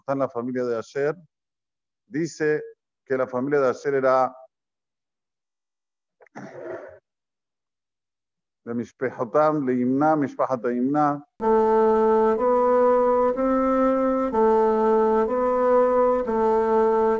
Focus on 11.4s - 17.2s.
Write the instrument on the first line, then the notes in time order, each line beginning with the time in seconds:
bassoon
11.40 A3
12.36 B3
13.34 C4
14.31 A3
15.26 B3
16.26 A3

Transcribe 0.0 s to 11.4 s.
está en la familia de ayer, dice que la familia de ayer era de Mishpehotam, le Imna, Mishpahata Imna,